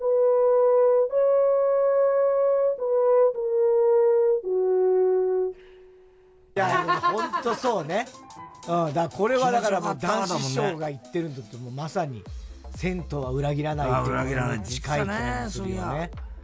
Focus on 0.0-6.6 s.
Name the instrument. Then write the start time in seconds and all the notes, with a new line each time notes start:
horn
0.00 B4
1.10 C#5
2.78 B4
3.34 A#4
4.43 F#4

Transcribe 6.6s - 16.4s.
いや、本当そうね。うん、だこれはだからもう男子師匠が言ってるんだともうまさに、銭湯は裏切らないっていうあ裏切らない近い気がするよね。